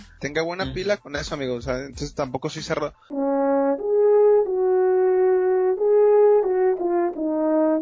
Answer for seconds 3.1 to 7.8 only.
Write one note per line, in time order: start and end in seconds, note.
3.10 3.77 C#4
3.78 4.45 G#4
4.45 5.77 F#4
5.77 6.43 G#4
6.43 6.76 F#4
6.79 7.13 F4
7.15 7.82 D#4